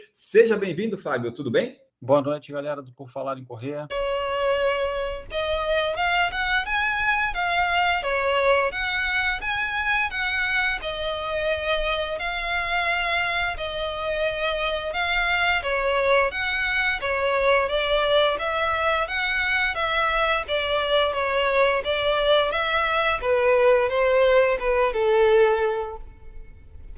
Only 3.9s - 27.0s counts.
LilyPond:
\new Staff \with { instrumentName = "violin" } { \time 4/4 \tempo 4 = 87 cis''2 dis''4 f''8 fis''8 | gis''4 f''4 cis''4 fis''4 | gis''4 fis''4 dis''2 | f''2 dis''2 |
f''4 cis''4 fis''4 cis''4 | d''4 e''4 fis''4 e''4 | d''4 cis''4 d''4 e''4 | b'4 c''4 b'8 a'4. | }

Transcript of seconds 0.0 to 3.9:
Seja bem-vindo, Fábio, tudo bem? Boa noite, galera do Por Falar em Correr.